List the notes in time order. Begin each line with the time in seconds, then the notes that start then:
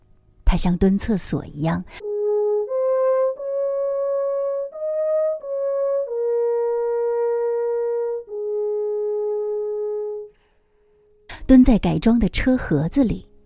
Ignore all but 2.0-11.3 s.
2.00 G#4
2.67 C5
3.36 C#5
4.72 D#5
5.40 C#5
6.07 A#4
8.27 G#4